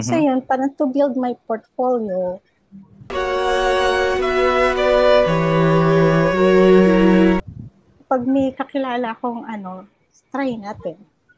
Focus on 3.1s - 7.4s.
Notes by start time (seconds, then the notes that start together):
3.10 A#3 F#4 C#5 F#5
4.17 B3 B4 E5
4.76 D5
5.26 E3 G4 C#5
6.31 F#3 F#4 A#4
6.85 E4